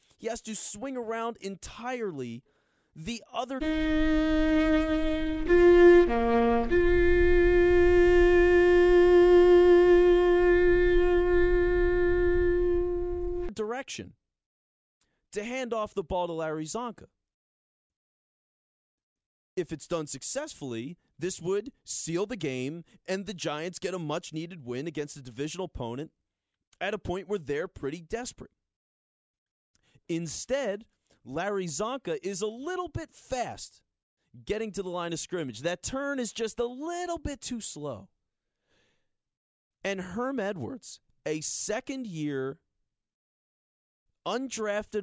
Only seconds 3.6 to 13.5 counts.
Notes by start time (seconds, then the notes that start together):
3.61 D#4
5.47 F4
6.07 A#3
6.70 F4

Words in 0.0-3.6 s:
He has to swing around entirely the other